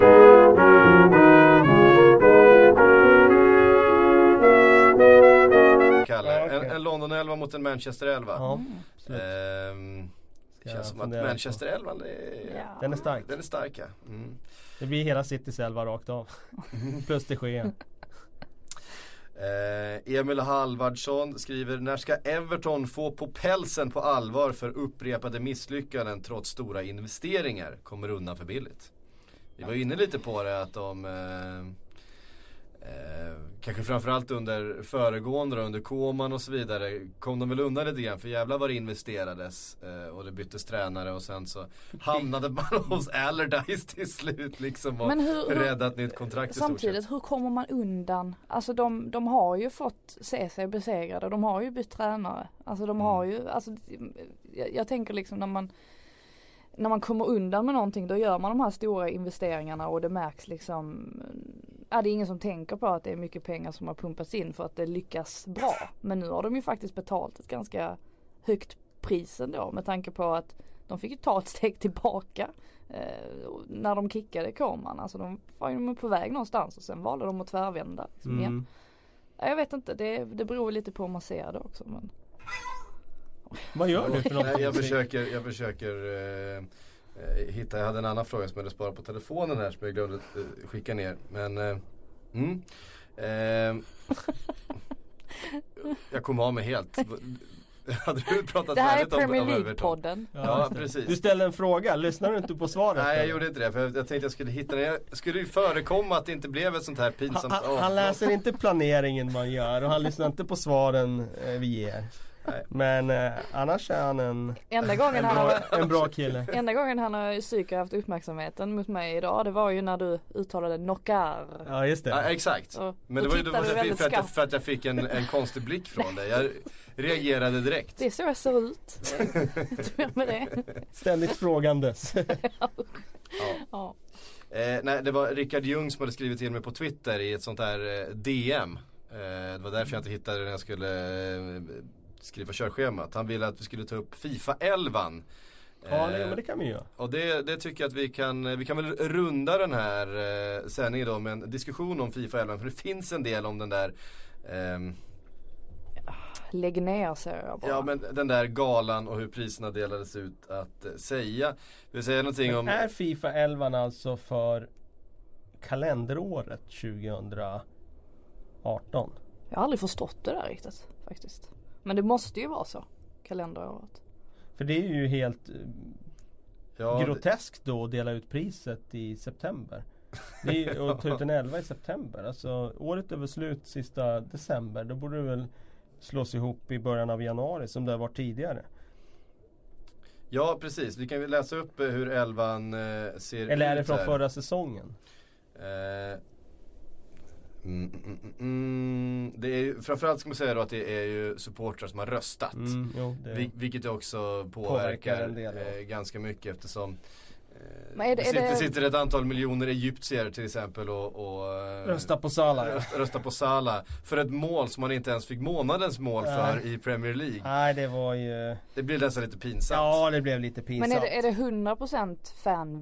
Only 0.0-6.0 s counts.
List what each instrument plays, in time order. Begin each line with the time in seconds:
0.00 tuba G#3, trombone B3, horn D#4, trumpet G#4
0.29 horn F4
0.54 tuba F#3, trombone C#4, horn F#4, trumpet A#4
0.84 tuba F3
1.10 tuba D#3, trombone D#4, trumpet B4
1.62 tuba C#3, trombone G#3, horn F4, trumpet C#5
1.92 trombone A#3
2.20 tuba G#3, trombone B3, horn D#4, trumpet B4
2.49 horn F4
2.74 tuba A#3, trombone C#4, horn F#4, trumpet A#4
3.02 tuba B3
3.29 tuba C#4, trumpet G#4
3.86 horn F4
4.39 tuba A#3, horn F#4, trumpet E5
4.96 tuba B3, trombone B3, trumpet D#5
5.21 trumpet E5
5.50 tuba A#3, trombone C#4, trumpet D#5
5.79 trumpet E5
5.91 trumpet F#5